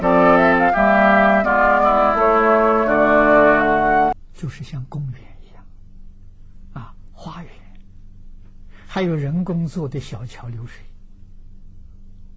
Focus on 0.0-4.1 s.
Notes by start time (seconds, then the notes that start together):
0.00 F3 C4 A4 D5
0.36 E5
0.58 F5
0.72 G3 A#3 G4 E5
1.43 G#3 B3 F4 D5
1.83 E4
2.14 A3 C#5
2.85 D3 F#4 D5
3.60 F#5